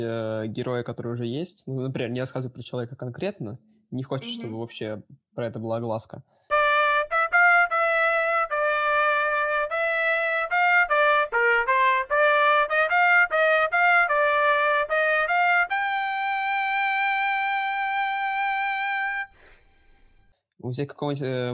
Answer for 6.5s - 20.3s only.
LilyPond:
\new Staff \with { instrumentName = "trumpet" } { \time 4/4 \tempo 4 = 150 d''4. e''8 f''4 e''4~ | e''4 d''2. | e''2 f''4 d''4 | ais'4 c''4 d''4. dis''8 |
f''4 dis''4 f''4 d''4~ | d''4 dis''4 f''4 g''4~ | g''1~ | g''1 | }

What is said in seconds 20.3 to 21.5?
взять какого-нибудь э,